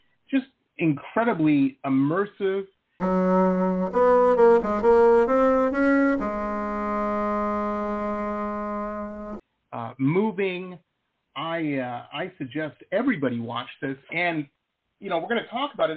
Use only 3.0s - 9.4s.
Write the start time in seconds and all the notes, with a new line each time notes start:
3.00 F#3
3.92 B3
4.36 A#3
4.63 G#3
4.81 A#3
5.26 C4
5.71 C#4
6.19 G#3